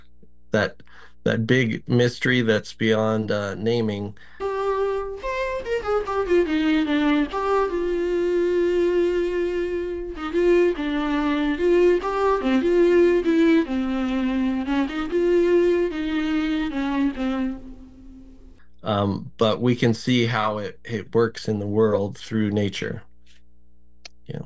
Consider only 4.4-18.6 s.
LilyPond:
\new Staff \with { instrumentName = "viola" } { \time 4/4 \tempo 4 = 146 g'2 c''4 ais'8 gis'8 | g'8 f'8 dis'4 d'4 g'4 | f'1~ | f'2 dis'8 f'4 d'8~ |
d'4. f'4 g'4 c'8 | f'4. e'4 c'4.~ | c'4 cis'8 dis'8 f'2 | dis'2 cis'4 c'4 | }